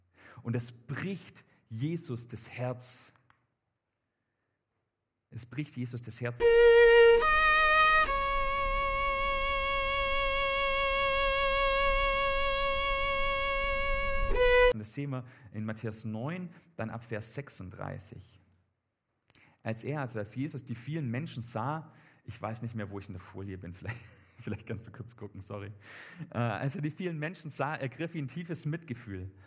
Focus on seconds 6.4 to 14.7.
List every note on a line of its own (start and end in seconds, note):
6.40 7.21 A#4
7.21 8.04 D#5
8.07 14.32 C#5
14.35 14.72 B4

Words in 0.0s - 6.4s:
Und es bricht Jesus das Herz. Es bricht Jesus das Herz.